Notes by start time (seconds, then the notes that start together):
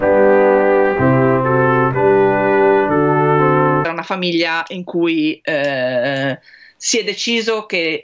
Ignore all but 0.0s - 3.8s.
0.00 G3 B3 D4 G4
0.98 C3 C4 E4
1.44 F#4 A4
1.93 G3 D4 G4 B4
2.87 D3 F#4 A4
3.37 C4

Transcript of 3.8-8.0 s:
era una famiglia in cui eh, si è deciso che